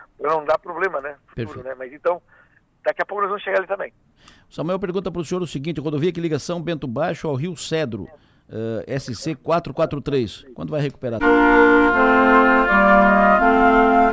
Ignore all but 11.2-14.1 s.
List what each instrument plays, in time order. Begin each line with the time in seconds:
11.20 bassoon A#3, clarinet D4, oboe F4, flute A#4
11.92 bassoon A3, clarinet C4, flute C5
12.68 bassoon G3, clarinet A#3, flute D5
13.05 flute D#5
13.38 bassoon A3, clarinet C4, flute F5